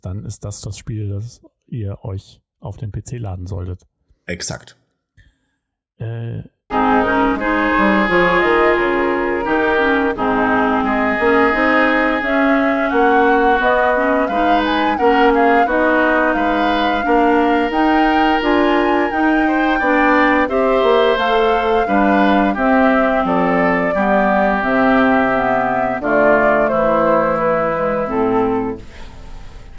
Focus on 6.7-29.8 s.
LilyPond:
<<
  \new Staff \with { instrumentName = "flute" } { \time 4/4 \tempo 4 = 87 gis'8 ais'8 c''4 cis''8 dis''8 ais'4~ | ais'4 gis'4 dis''2 | e''4 fis''4 dis''4 f''8 gis''8 | fis''8 f''8 dis''4 f''2 |
g''4 gis''4 g''2 | e''4 f''2 e''4 | d''2 e''2 | d''4 c''4 b'4 a'4 | }
  \new Staff \with { instrumentName = "oboe" } { \time 4/4 dis'4 gis'2. | g'4 dis'4 gis'2~ | gis'4 fis'2 b'4 | ais'8 gis'8 fis'4 b'4 ais'4~ |
ais'2~ ais'8 c''8 d''4 | c''2 b'4 g'4 | a'4 g'2. | f'4 e'2. | }
  \new Staff \with { instrumentName = "clarinet" } { \time 4/4 c'8 cis'8 dis'4 f'2 | dis'8 cis'8 c'4. cis'8 dis'4 | cis'2 b8 cis'8 dis'4 | cis'4 dis'2 d'4 |
dis'4 f'4 dis'4 d'4 | g'4 a'4 d'4 c'4~ | c'4 b4 c'4 b4 | a2~ a8 gis8 c'4 | }
  \new Staff \with { instrumentName = "bassoon" } { \time 4/4 gis,4 gis8 g8 f8 dis8 cis4 | dis4 gis,4 gis8 ais8 c'4 | cis'4 ais4 b4 gis4 | ais4 b4 gis4 ais4 |
dis'4 d'4 dis'4 b4 | c'8 ais8 a4 g4 c'4 | f4 g4 c2 | d4 e2 a,4 | }
>>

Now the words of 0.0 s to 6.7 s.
dann ist das das Spiel, das ihr euch auf den PC laden solltet. Exakt. Äh,